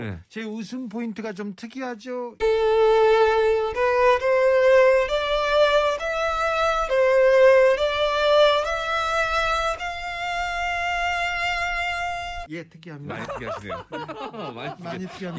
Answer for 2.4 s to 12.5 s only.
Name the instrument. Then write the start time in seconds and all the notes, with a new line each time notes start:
violin
2.40 A4
3.74 B4
4.20 C5
5.08 D5
5.99 E5
6.89 C5
7.77 D5
8.64 E5
9.79 F5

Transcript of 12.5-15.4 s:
예, 특이합니다. 많이 특이하시네요. 많이, 많이 특이합니다.